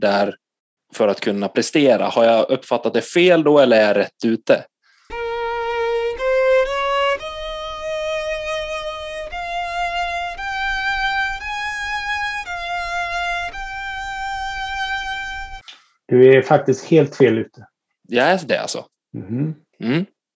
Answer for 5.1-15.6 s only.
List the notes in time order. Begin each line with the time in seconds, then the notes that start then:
5.10 A#4
6.18 C5
6.65 C#5
7.19 D#5
9.31 F5
10.37 G5
11.40 G#5
12.45 F5
13.52 G5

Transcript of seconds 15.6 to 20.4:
Du är faktiskt helt fel ute. Jag är det alltså? Mm. Mm.